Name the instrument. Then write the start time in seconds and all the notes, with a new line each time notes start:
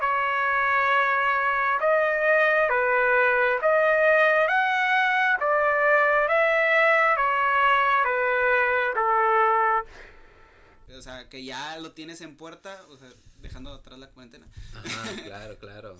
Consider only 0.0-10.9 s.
trumpet
0.00 C#5
1.80 D#5
2.69 B4
3.61 D#5
4.48 F#5
5.40 D5
6.28 E5
7.16 C#5
8.04 B4
8.96 A4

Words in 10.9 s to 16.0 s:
O sea, que ya lo tienes en puerta, o sea, dejando atrás la cuarentena. Ajá, claro, claro.